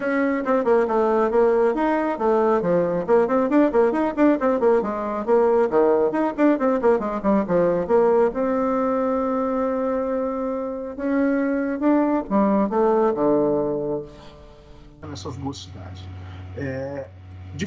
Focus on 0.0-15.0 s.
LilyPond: \new Staff \with { instrumentName = "bassoon" } { \time 4/4 \tempo 4 = 137 cis'4 c'8 ais8 a4 ais4 | dis'4 a4 f4 ais8 c'8 | d'8 ais8 dis'8 d'8 c'8 ais8 gis4 | ais4 dis4 dis'8 d'8 c'8 ais8 |
gis8 g8 f4 ais4 c'4~ | c'1~ | c'4 cis'2 d'4 | g4 a4 d2 | }